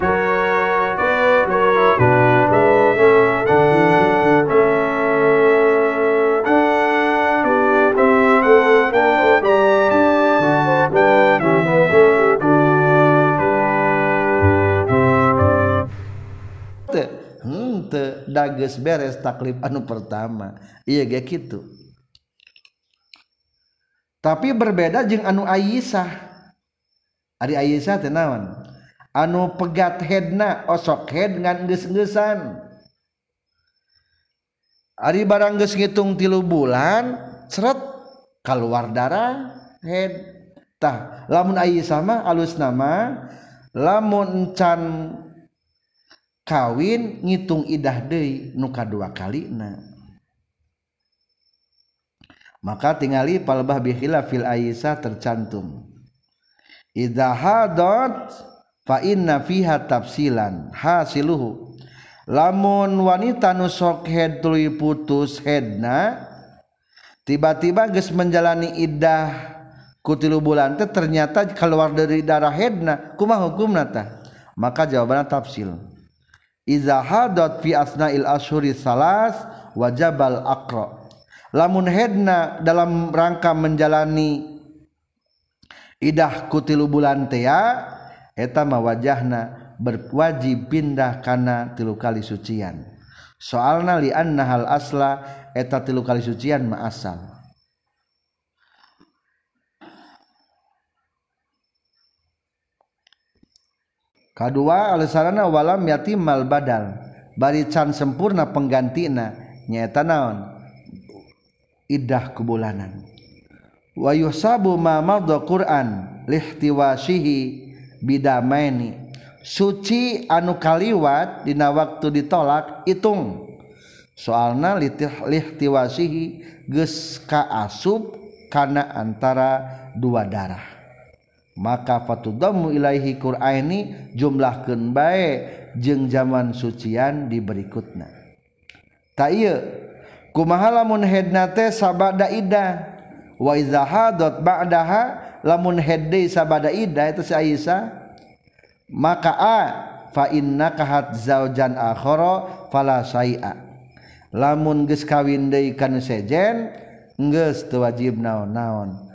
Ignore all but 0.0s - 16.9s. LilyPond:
<<
  \new Staff \with { instrumentName = "trumpet" } { \time 4/4 \tempo 4 = 121 cis''2 d''4 cis''4 | b'4 e''2 fis''4~ | fis''4 e''2.~ | e''4 fis''2 d''4 |
e''4 fis''4 g''4 ais''4 | a''2 g''4 e''4~ | e''4 d''2 b'4~ | b'2 e''4 d''4 | }
  \new Staff \with { instrumentName = "horn" } { \time 4/4 ais'2 b'4 ais'4 | fis'4 b'4 a'2~ | a'1~ | a'2. g'4~ |
g'4 a'4 ais'8 c''8 d''4~ | d''4. c''8 b'4 g'8 b'8 | a'8 g'8 fis'2 g'4~ | g'1 | }
  \new Staff \with { instrumentName = "trombone" } { \time 4/4 fis'2.~ fis'8 e'8 | d'2 cis'4 d'4~ | d'4 cis'2.~ | cis'4 d'2. |
c'2 d'4 g'4~ | g'4 fis'4 d'4 cis'8 b8 | cis'4 d'2.~ | d'2 c'2 | }
  \new Staff \with { instrumentName = "tuba" } { \time 4/4 fis2 b4 fis4 | b,4 gis4 a4 d8 e8 | fis8 d8 a2.~ | a4 d'2 b4 |
c'4 a4 ais8 a8 g4 | d'4 d4 g4 e4 | a4 d2 g4~ | g4 g,4 c4 g,4 | }
>>